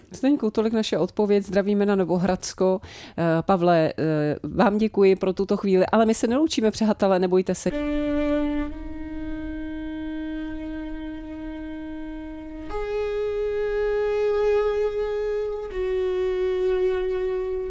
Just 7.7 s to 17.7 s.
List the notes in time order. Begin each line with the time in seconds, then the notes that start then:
7.70 D4
8.70 D#4
12.70 G#4
15.70 F#4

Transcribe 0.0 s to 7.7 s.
Zdeňku, tolik naše odpověď. Zdravíme na Novohradsko. Eh, Pavle, eh, vám děkuji pro tuto chvíli, ale my se neloučíme, přátelé, nebojte se